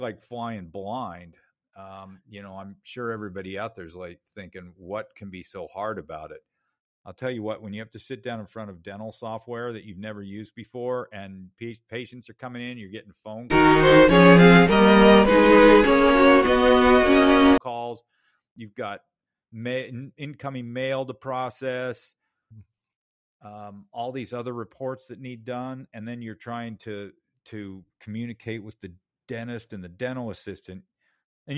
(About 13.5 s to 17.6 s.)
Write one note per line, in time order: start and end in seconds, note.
13.50 14.08 D#3
13.50 14.08 D#4
13.50 14.09 F#4
13.50 13.79 A#4
13.81 14.09 C5
14.08 14.67 F3
14.08 14.37 C#4
14.08 14.68 G#4
14.08 14.38 C#5
14.38 14.67 C4
14.38 14.68 F5
14.68 15.25 G3
14.68 15.26 A#3
14.68 15.27 A#4
14.68 15.25 D#5
15.25 15.83 G#3
15.25 15.83 D#4
15.25 16.14 G#4
15.25 15.83 B4
15.83 16.44 A#3
15.83 16.42 C#4
15.83 16.44 C#5
16.14 17.58 F#4
16.44 17.03 B3
16.44 17.01 B3
16.44 17.58 D#5
17.01 17.58 A#3
17.01 17.58 C#4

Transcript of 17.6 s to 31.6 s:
calls, you've got ma- incoming mail to process, um, all these other reports that need done, and then you're trying to to communicate with the dentist and the dental assistant, and